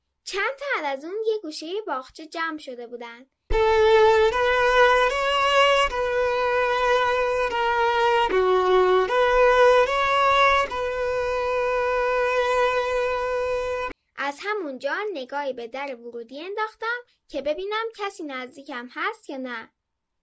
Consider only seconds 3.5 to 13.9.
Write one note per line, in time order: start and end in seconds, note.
3.52 4.31 A4
4.31 5.09 B4
5.09 5.89 C#5
5.90 7.50 B4
7.50 8.30 A#4
8.30 9.08 F#4
9.08 9.86 B4
9.86 10.66 C#5
10.70 13.90 B4